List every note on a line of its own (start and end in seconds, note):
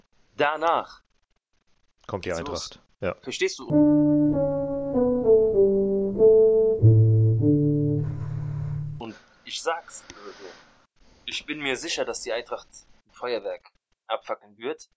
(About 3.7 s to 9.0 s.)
3.70 4.31 D4
4.32 4.93 C#4
4.94 5.23 B3
5.23 5.53 A3
5.53 6.14 G3
6.17 6.78 A3
6.81 7.39 A2
7.39 8.01 D3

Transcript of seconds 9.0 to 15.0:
Und ich sag's, also, ich bin mir sicher, dass die Eintracht ein Feuerwerk abfackeln wird.